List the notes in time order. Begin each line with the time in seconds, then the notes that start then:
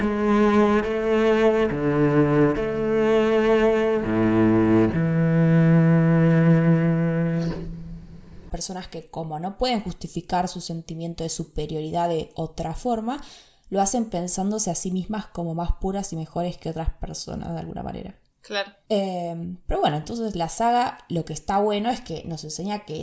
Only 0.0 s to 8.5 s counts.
0.00 G#3
0.83 A3
1.70 D3
2.55 A3
4.03 A2
4.93 E3